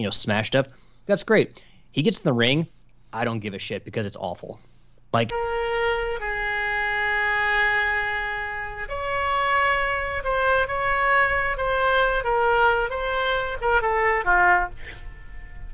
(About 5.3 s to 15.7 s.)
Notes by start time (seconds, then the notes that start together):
5.30 A#4
6.19 G#4
8.88 C#5
10.23 C5
10.67 C#5
11.57 C5
12.24 A#4
12.90 C5
13.61 A#4
13.81 A4
14.24 F4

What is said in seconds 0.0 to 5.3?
know Smash stuff, that's great. He gets in the ring, I don't give a shit because it's awful. Like